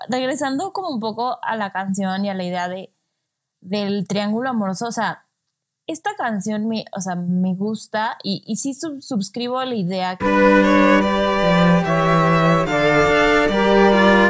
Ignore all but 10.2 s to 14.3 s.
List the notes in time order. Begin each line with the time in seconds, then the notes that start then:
10.20 G3 D4 B4
10.62 C#5
11.01 G4 D5
11.41 F3
11.84 E3 C#5 E5
12.65 D3 A4 D5 F5
13.07 D4
13.47 G3 G4 A#4 D5
13.92 F4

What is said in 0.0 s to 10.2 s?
regresando como un poco a la canción y a la idea de, del triángulo amoroso, o sea, esta canción me, o sea, me gusta y, y sí sub- suscribo a la idea